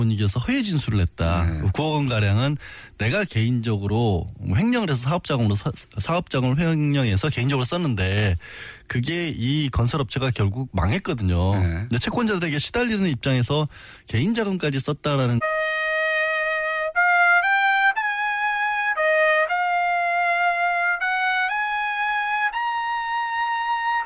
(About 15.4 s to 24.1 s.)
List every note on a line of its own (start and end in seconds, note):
15.40 16.93 D#5
16.94 17.42 F5
17.42 17.93 G5
17.95 18.96 G#5
18.96 19.47 D#5
19.48 21.00 F5
21.00 21.49 F#5
21.49 22.50 G#5
22.52 24.05 A#5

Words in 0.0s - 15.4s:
이겨서 허위 진술을 했다. 네. 9억 원 가량은 내가 개인적으로 횡령을 해서 사업자금으로 사, 사업자금을 횡령해서 개인적으로 썼는데 그게 이 건설업체가 결국 망했거든요. 네. 근데 채권자들에게 시달리는 입장에서 개인 자금까지 썼다라는